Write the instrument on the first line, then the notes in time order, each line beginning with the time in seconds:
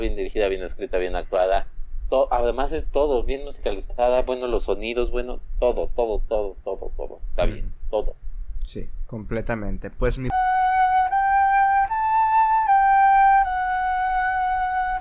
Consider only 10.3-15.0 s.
flute
10.30 F#5
11.09 G5
11.89 A5
12.67 G5
13.44 F#5